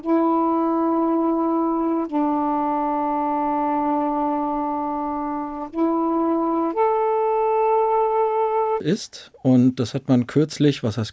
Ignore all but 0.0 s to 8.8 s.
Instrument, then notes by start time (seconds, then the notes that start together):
saxophone
0.00 E4
2.06 D4
5.69 E4
6.73 A4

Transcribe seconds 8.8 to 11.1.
ist. Und das hat man kürzlich, was heißt